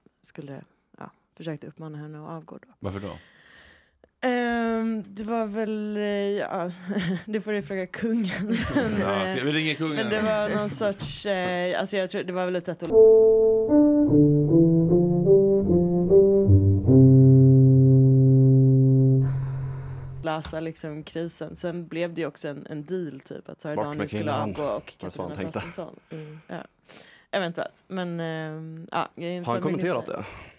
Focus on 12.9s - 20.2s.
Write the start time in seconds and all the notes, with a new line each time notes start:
12.90 A3
13.68 D4
14.08 D3
14.49 E3
14.90 F3
15.24 G3
15.68 F3
16.08 G3
16.46 G2
16.87 C3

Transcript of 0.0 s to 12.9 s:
skulle, ja, försökte uppmana henne att avgå då. Varför då? Ehm, det var väl, eh, ja, det får du fråga kungen. men, Ja, eh, vi ringa kungen? Men det var någon sorts, eh, alltså jag tror det var väl ett sätt att